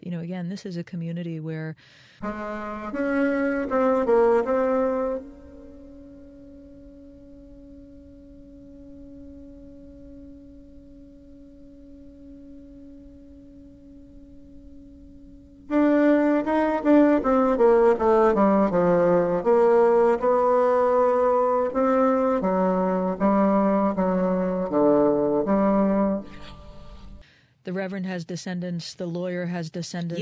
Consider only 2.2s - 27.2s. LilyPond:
\new Staff \with { instrumentName = "bassoon" } { \time 4/4 \tempo 4 = 80 gis4 cis'4 c'8 ais8 c'4 | cis'1~ | cis'1~ | cis'1~ |
cis'2 d'4 dis'8 d'8 | c'8 ais8 a8 g8 f4 ais4 | b2 c'4 fis4 | g4 fis4 d4 g4 | }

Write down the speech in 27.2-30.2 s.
the Reverend has descendants, the lawyer has descendants.